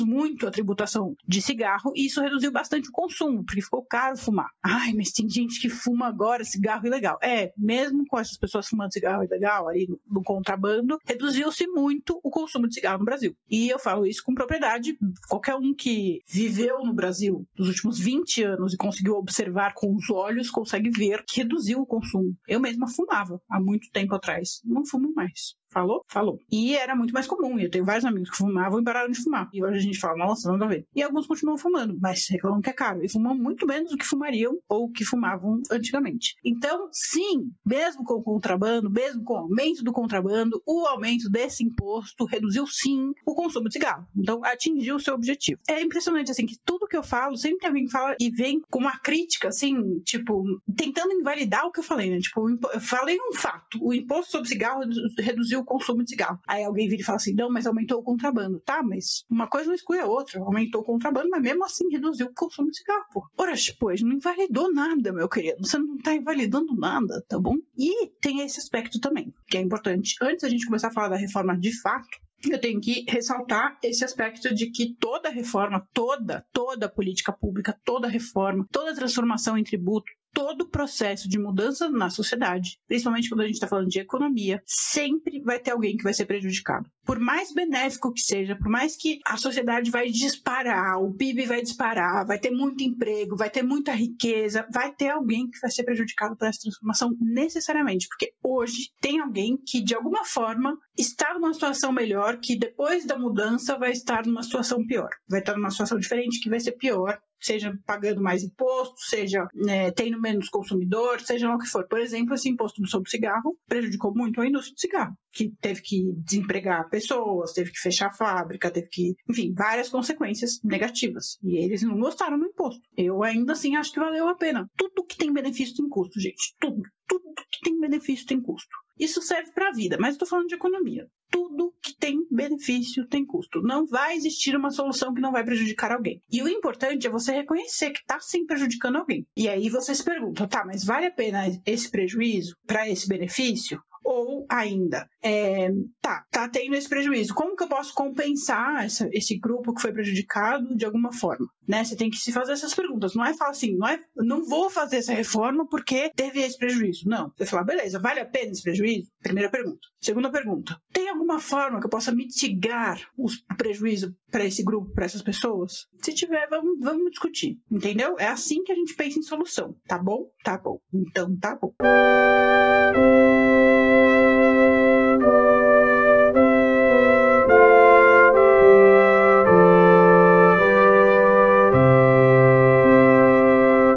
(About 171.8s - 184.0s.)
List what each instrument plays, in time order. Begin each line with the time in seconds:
171.80 tuba B3, trombone G4, horn D5, trumpet G5
172.93 tuba C4, horn C5, trumpet E5
175.20 tuba B3, trumpet D5, horn D5
176.33 tuba C4, horn C5, trumpet E5
176.88 tuba B3
177.46 tuba A3, trombone F4, trumpet F5
178.33 trombone G4, trumpet E5
178.60 tuba G3
179.44 tuba F3, trombone A4, trumpet D5
180.57 tuba G3, trombone G4, horn B4
181.70 tuba C3, horn C5, trumpet E5
182.82 tuba C4